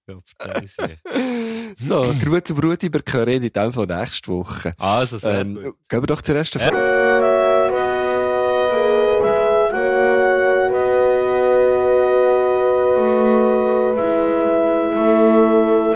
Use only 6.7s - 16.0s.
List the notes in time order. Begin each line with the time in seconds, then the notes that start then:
6.70 A#3 F#4 C#5 F#5
7.20 E5
7.69 B3 B4 D#5
8.70 A#3 G#4
9.21 G#3 E5
9.71 A#3 F#4 C#5 F#5
10.69 B3 B4 D#5
12.96 A3
13.96 G#3 E4 E5
14.95 A3 A4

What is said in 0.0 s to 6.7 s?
Ja, so, Grüße zum Rudi, wir hören in dem Fall nächste Woche. Also, sehr Ähm, gut. gehen wir doch zur ersten Frage.